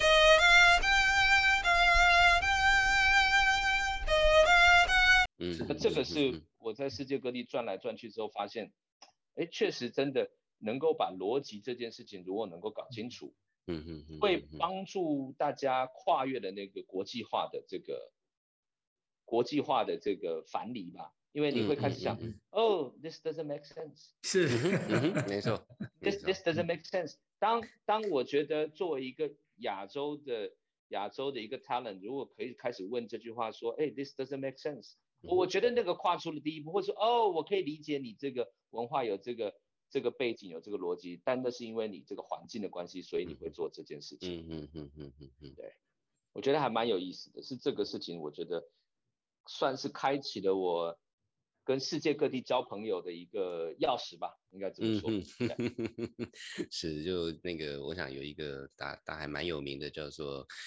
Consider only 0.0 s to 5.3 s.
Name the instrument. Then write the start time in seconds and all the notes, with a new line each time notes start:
violin
0.00 D#5
0.39 F5
0.81 G5
1.63 F5
2.41 G5
4.07 D#5
4.45 F5
4.88 F#5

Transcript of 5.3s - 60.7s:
嗯，那这个是我在世界各地转来转去之后发现，哎，确实真的能够把逻辑这件事情如果能够搞清楚，嗯嗯嗯，会帮助大家跨越的那个国际化的这个国际化的这个樊篱吧。因为你会开始想，哦，this doesn't make sense，是，没错，this this doesn't make sense。当当我觉得作为一个亚洲的 亚洲的一个 talent，如果可以开始问这句话，说，哎，this doesn't make sense，我觉得那个跨出了第一步，或者说，哦，我可以理解你这个文化有这个 这个背景有这个逻辑，但那是因为你这个环境的关系，所以你会做这件事情。嗯嗯嗯嗯嗯嗯，对，我觉得还蛮有意思的，是这个事情，我觉得算是开启了我。跟世界各地交朋友的一个钥匙吧，应该这么说。是，就那个，我想有一个大大还蛮有名的，叫做